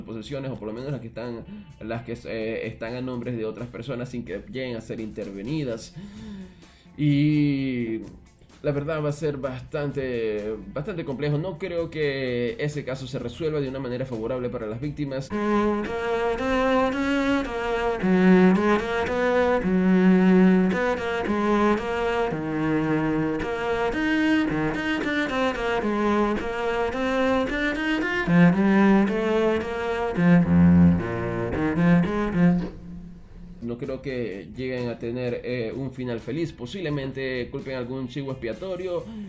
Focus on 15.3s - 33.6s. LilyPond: \new Staff \with { instrumentName = "cello" } { \time 4/4 \tempo 4 = 111 gis4 ais4 c'4 cis'4 | ais4 fis4 gis8 ais8 b4 | fis2 b8 ais8 gis4 | ais4 dis2 ais4 |
dis'4 dis8 dis'8 d'8 c'8 ais8 gis8~ | gis8 ais4 c'4 d'8 dis'8 f'8 | f8 g4 a4 ais4 f8 | f,4 ais,4 dis8 f8 gis8 f8 | }